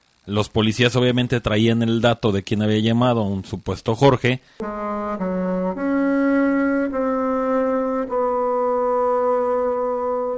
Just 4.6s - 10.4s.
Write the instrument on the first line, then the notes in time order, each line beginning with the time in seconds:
bassoon
4.60 G#3
5.18 F#3
5.74 C#4
6.91 C4
8.08 B3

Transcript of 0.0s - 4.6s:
Los policías obviamente traían el dato de quién había llamado, un supuesto Jorge,